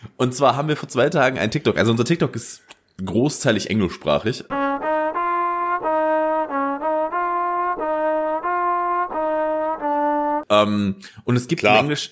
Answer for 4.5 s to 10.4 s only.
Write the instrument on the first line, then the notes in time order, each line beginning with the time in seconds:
trombone
4.50 C#4
4.82 D#4
5.14 F4
5.83 D#4
6.48 C#4
6.80 D#4
7.11 F4
7.79 D#4
8.42 F4
9.13 D#4
9.79 D4